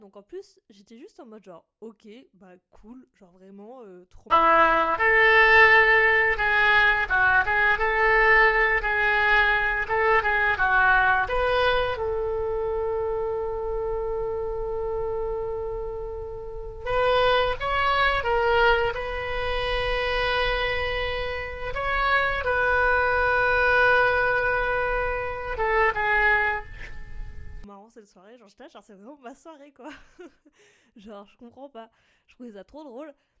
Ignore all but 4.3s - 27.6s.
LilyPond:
\new Staff \with { instrumentName = "oboe" } { \time 4/4 \tempo 4 = 86 e'4 a'2 gis'4 | fis'8 gis'8 a'4. gis'4. | a'8 gis'8 fis'4 b'4 a'4~ | a'1~ |
a'2 b'4 cis''4 | ais'4 b'2.~ | b'4 cis''4 b'2~ | b'2~ b'8 a'8 gis'4 | }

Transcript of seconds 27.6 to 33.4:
marrant cette soirée. Genre, j'étais genre, c'est vraiment ma soirée quoi. genre, je comprends pas. Je trouvais ça trop drôle.